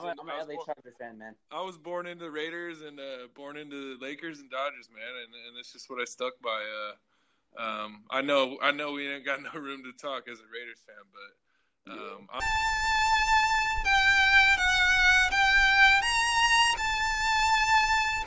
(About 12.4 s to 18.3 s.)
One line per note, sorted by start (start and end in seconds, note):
12.40 13.84 A5
13.84 14.57 G5
14.57 15.30 F#5
15.31 16.02 G5
16.02 16.75 A#5
16.77 18.23 A5